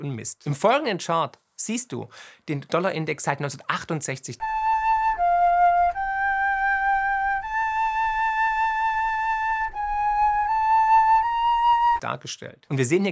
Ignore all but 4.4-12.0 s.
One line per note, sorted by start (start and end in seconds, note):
4.40 5.16 A5
5.16 5.92 F5
5.94 7.41 G5
7.41 9.69 A5
9.73 10.47 G#5
10.47 11.22 A5
11.22 11.98 A#5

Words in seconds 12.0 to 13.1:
dargestellt. Und wir sehen hier